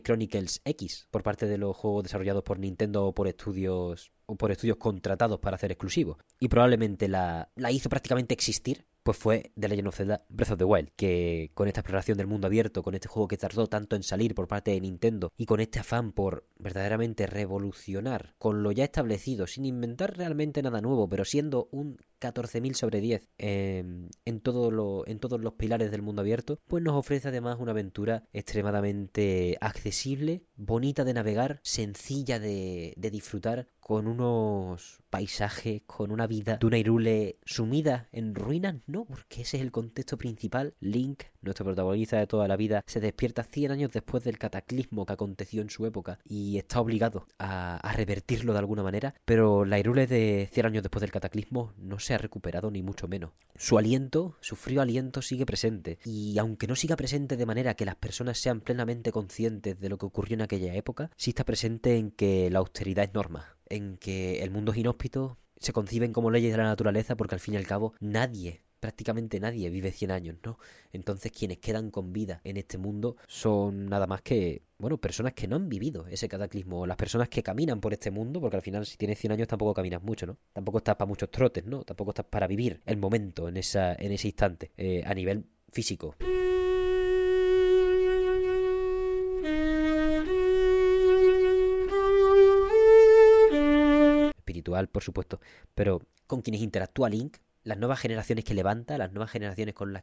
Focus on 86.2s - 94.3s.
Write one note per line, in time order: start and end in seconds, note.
86.22 89.43 F#4
89.43 90.24 D#4
90.26 91.88 F#4
91.89 92.69 G4
92.69 93.50 A4
93.50 94.32 D4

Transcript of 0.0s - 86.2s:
Chronicles X por parte de los juegos desarrollados por Nintendo o por estudios o por estudios contratados para hacer exclusivos. Y probablemente la, la hizo prácticamente existir pues fue The Legend of Zelda Breath of the Wild, que con esta exploración del mundo abierto, con este juego que tardó tanto en salir por parte de Nintendo y con este afán por verdaderamente revolucionar con lo ya establecido, sin inventar realmente nada nuevo, pero siendo un 14.000 sobre 10 eh, en, todo lo, en todos los pilares del mundo abierto, pues nos ofrece además una aventura extremadamente accesible, bonita de navegar, sencilla de, de disfrutar, con unos paisajes, con una vida de una Irule sumida en ruinas, no, porque ese es el contexto principal. Link, nuestro protagonista de toda la vida, se despierta 100 años después del cataclismo que aconteció en su época y está obligado a, a revertirlo de alguna manera, pero la Irule de 100 años después del cataclismo no se ha recuperado ni mucho menos. Su aliento, su frío aliento sigue presente y aunque no siga presente de manera que las personas sean plenamente conscientes de lo que ocurrió en aquella época, sí está presente en que la austeridad es norma en que el mundo es inhóspito, se conciben como leyes de la naturaleza porque al fin y al cabo nadie prácticamente nadie vive 100 años, ¿no? Entonces quienes quedan con vida en este mundo son nada más que, bueno, personas que no han vivido ese cataclismo, las personas que caminan por este mundo, porque al final si tienes 100 años tampoco caminas mucho, ¿no? Tampoco estás para muchos trotes, ¿no? Tampoco estás para vivir el momento en, esa, en ese instante, eh, a nivel físico,